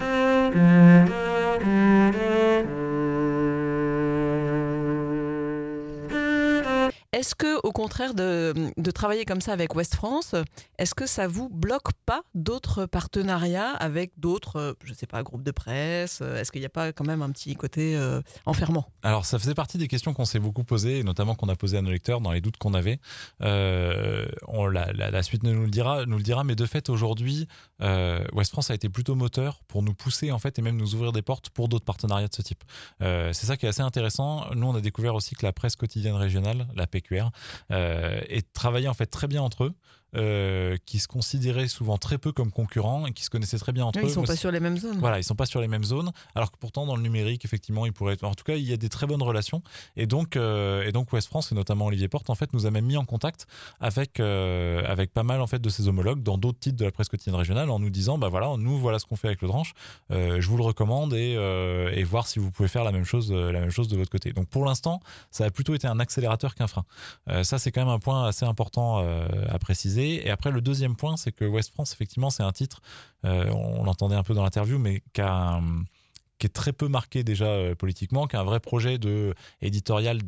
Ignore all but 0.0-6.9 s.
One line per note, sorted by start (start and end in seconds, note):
0.00 0.52 C4
0.54 1.07 F3
1.07 1.60 A#3
1.62 2.13 G3
2.13 2.64 A3
2.64 6.09 D3
6.11 6.64 D4
6.64 6.90 C4